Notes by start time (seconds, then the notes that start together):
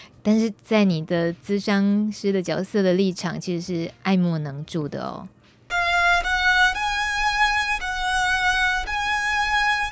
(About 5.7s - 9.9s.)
5.70 F5
6.23 F#5
6.74 G#5
7.80 F#5
8.86 G#5